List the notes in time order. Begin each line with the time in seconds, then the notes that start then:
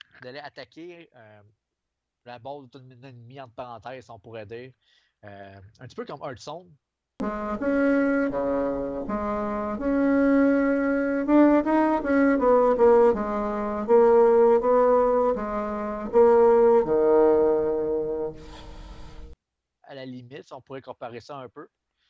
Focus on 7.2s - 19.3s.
7.20 G#3
7.59 C#4
8.30 C#3
9.08 G#3
9.78 C#4
11.26 D4
11.64 D#4
12.02 C#4
12.38 B3
12.77 A#3
13.13 G#3
13.87 A#3
14.60 B3
15.35 G#3
16.12 A#3
16.84 D#3